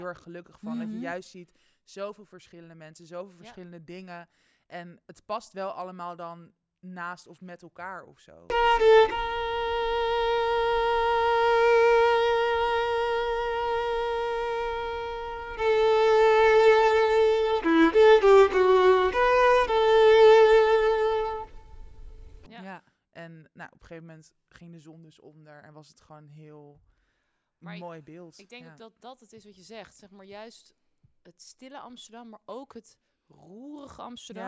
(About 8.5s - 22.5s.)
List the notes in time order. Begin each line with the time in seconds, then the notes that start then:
8.50 A#4
8.79 A4
9.10 A#4
15.57 A4
17.63 E4
17.93 A4
18.21 G4
18.52 F#4
19.12 B4
19.67 A4